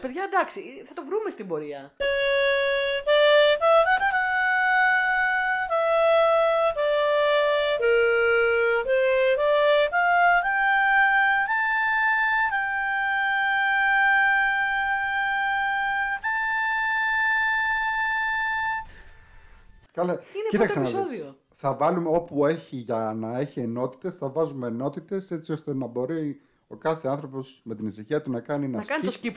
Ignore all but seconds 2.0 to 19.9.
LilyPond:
\new Staff \with { instrumentName = "clarinet" } { \time 4/4 \tempo 4 = 114 cis''2 d''4 e''8 fis''16 g''16 | fis''2. e''4~ | e''4 d''2 ais'4~ | ais'4 c''4 d''4 f''4 |
g''2 a''2 | g''1~ | g''2. a''4~ | a''1 | }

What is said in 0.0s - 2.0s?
Παιδιά, εντάξει, θα το βρούμε στην πορεία.